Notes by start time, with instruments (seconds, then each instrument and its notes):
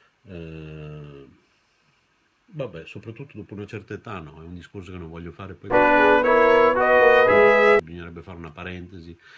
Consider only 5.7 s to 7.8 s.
5.70 tuba B3, trombone D4, horn F#4, trumpet B4
5.96 horn G#4
6.23 trombone E4, horn A#4, trumpet C#5
6.75 trombone F#4, horn B4, trumpet D#5
7.00 tuba A#3
7.26 tuba G#3, trombone G#4, trumpet E5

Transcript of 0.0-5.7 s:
eh, Vabbè, soprattutto dopo una certa età no, è un discorso che non voglio fare, poi